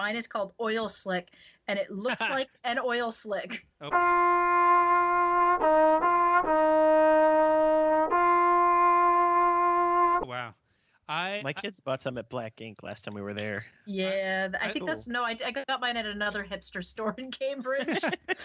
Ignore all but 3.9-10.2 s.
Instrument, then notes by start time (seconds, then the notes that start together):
trombone
3.91 F4
5.60 D#4
6.01 F4
6.44 D#4
8.10 F4